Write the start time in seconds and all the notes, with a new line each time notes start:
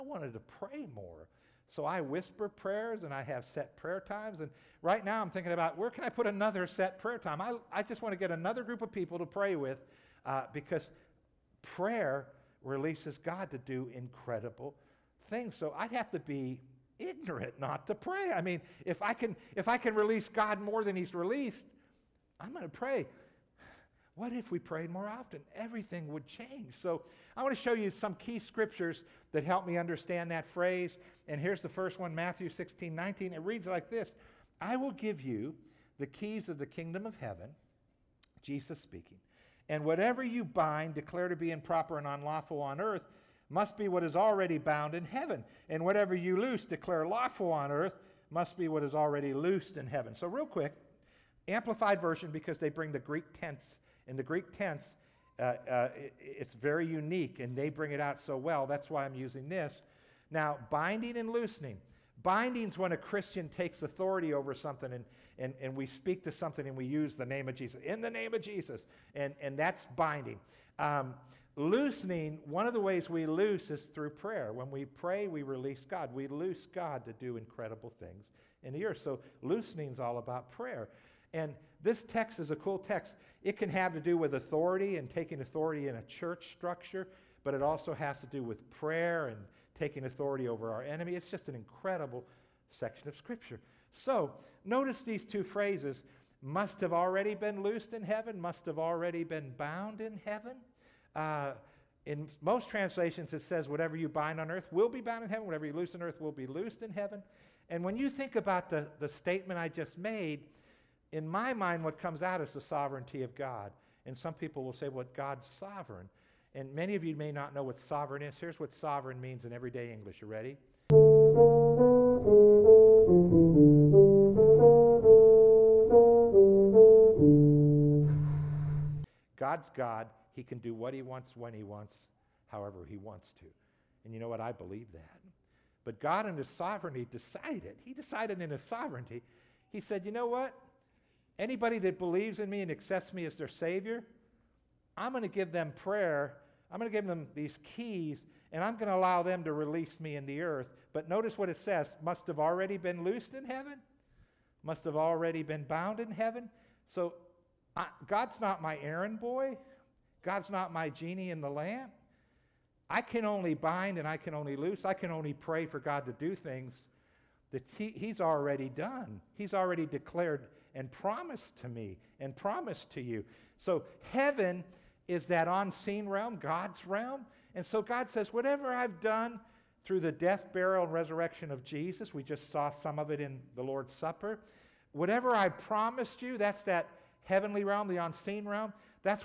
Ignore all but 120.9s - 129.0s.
120.90 A3
121.35 A#3
121.76 B3
122.25 G#3
122.63 A3
123.07 F3
123.31 E3
123.52 D3
123.91 G3
124.36 A3
124.58 A#3
125.02 A3
125.90 A#3
126.32 G3
126.72 A3
127.18 D3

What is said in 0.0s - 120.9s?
wanted to pray more. So I whisper prayers and I have set prayer times. And right now I'm thinking about where can I put another set prayer time? I, I just want to get another group of people to pray with uh, because prayer releases God to do incredible things. So I'd have to be ignorant not to pray. I mean, if I can if I can release God more than he's released, I'm going to pray. What if we prayed more often? Everything would change. So, I want to show you some key scriptures that help me understand that phrase. And here's the first one Matthew 16, 19. It reads like this I will give you the keys of the kingdom of heaven, Jesus speaking. And whatever you bind, declare to be improper and unlawful on earth, must be what is already bound in heaven. And whatever you loose, declare lawful on earth, must be what is already loosed in heaven. So, real quick, amplified version because they bring the Greek tense. In the Greek tense, uh, uh, it, it's very unique and they bring it out so well. That's why I'm using this. Now, binding and loosening. Binding's when a Christian takes authority over something and, and, and we speak to something and we use the name of Jesus. In the name of Jesus. And, and that's binding. Um, loosening, one of the ways we loose is through prayer. When we pray, we release God. We loose God to do incredible things in the earth. So loosening is all about prayer. And this text is a cool text. It can have to do with authority and taking authority in a church structure, but it also has to do with prayer and taking authority over our enemy. It's just an incredible section of Scripture. So, notice these two phrases must have already been loosed in heaven, must have already been bound in heaven. Uh, in most translations, it says, whatever you bind on earth will be bound in heaven, whatever you loose on earth will be loosed in heaven. And when you think about the, the statement I just made, in my mind, what comes out is the sovereignty of God. And some people will say, well, God's sovereign. And many of you may not know what sovereign is. Here's what sovereign means in everyday English. You ready?